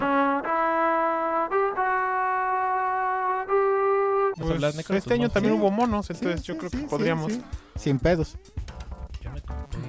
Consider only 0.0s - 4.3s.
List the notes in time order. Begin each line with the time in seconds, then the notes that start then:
0.00 C#4
0.44 E4
1.50 G4
1.76 F#4
3.48 G4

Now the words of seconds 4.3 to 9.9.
a Pues, hablar, Necro, de este año monos también Sí. hubo monos, entonces Sí, yo sí, creo sí, que sí, podríamos. sí. Sin pedos. Yo me compré